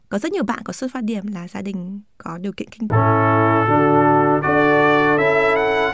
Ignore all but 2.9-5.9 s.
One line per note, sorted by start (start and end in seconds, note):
2.90 3.66 A2
2.90 3.68 C#4
2.90 3.65 E4
2.90 4.42 A4
3.65 4.43 D3
3.65 4.42 D4
3.65 4.41 F#4
4.42 5.17 D4
4.42 5.18 F#4
4.42 5.94 A4
4.42 5.18 D5
5.17 5.93 C#4
5.17 5.94 E4
5.17 5.56 E5
5.56 5.93 F#5